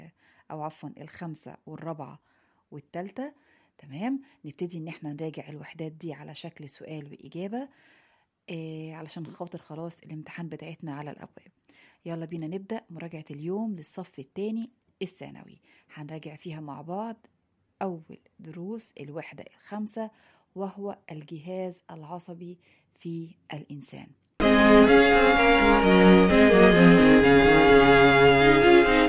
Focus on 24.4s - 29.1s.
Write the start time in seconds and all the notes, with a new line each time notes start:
24.40 G#3 C4 G#4 D#5
24.86 C#4 F5
25.13 C4
25.35 A#3 A#4
25.60 G#3
25.82 F#3 D#5
26.28 G#3 C4 G#4
26.49 F#3 A#3
26.73 F3 C4
27.00 D#3
27.22 C#3 C#4 F5
27.45 D#3
27.69 C#3
28.41 D#4
28.62 C#4 F4
28.85 C4 D#4